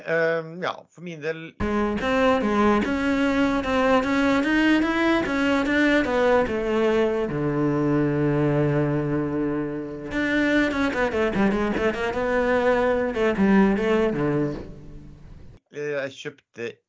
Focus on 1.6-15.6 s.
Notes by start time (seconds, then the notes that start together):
1.60 G#3
2.01 C4
2.41 G#3
2.84 C#4
3.64 C4
4.03 C#4
4.43 D#4
4.82 E4
5.25 C#4
5.65 D4
6.04 B3
6.47 A3
7.28 D3
10.11 D4
10.71 C#4
10.93 B3
11.11 A3
11.35 G3
11.51 G#3
11.77 A3
11.94 A#3
12.13 B3
13.14 A3
13.37 G3
13.77 A3
14.13 D3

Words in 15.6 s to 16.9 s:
uh, jeg kjøpte